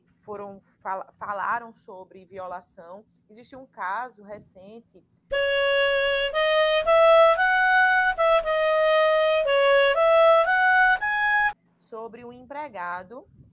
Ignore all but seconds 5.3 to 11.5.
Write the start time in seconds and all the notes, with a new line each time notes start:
5.31 C#5
6.33 D#5
6.85 E5
7.36 F#5
8.17 E5
8.43 D#5
9.45 C#5
9.94 E5
10.45 F#5
10.99 G#5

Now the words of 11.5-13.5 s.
sobre um empregado